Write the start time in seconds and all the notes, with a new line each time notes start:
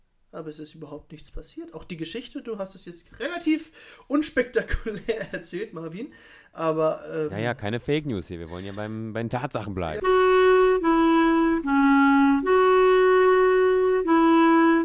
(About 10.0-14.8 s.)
10.02 F#4
10.80 E4
11.63 C#4
12.42 F#4
14.04 E4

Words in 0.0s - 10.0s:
Aber es ist überhaupt nichts passiert. Auch die Geschichte, du hast es jetzt relativ unspektakulär erzählt, Marvin. Aber. Ähm, naja, keine Fake News hier. Wir wollen ja beim, bei den Tatsachen bleiben.